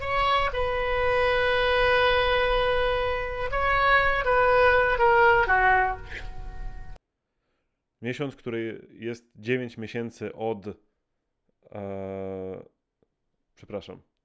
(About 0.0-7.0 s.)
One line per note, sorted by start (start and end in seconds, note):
0.00 0.50 C#5
0.53 3.50 B4
3.51 4.24 C#5
4.24 4.98 B4
4.98 5.47 A#4
5.47 5.96 F#4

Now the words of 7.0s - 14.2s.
miesiąc, który jest 9 miesięcy od e, przepraszam,